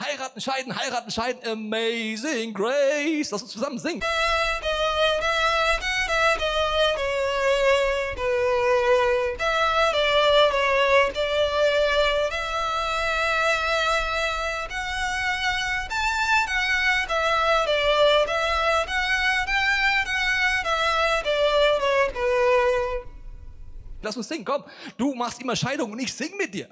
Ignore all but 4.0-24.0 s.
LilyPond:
\new Staff \with { instrumentName = "violin" } { \time 4/4 \tempo 4 = 101 e''4 dis''4 e''4 fis''8 e''8 | dis''4 cis''2 b'4~ | b'4 e''4 d''4 cis''4 | d''2 e''2~ |
e''2 fis''2 | a''4 fis''4 e''4 d''4 | e''4 fis''4 g''4 fis''4 | e''4 d''4 cis''8 b'4. | }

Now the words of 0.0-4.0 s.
Heiraten, scheiden, heiraten, scheiden. Amazing Grace. Lass uns zusammen singen.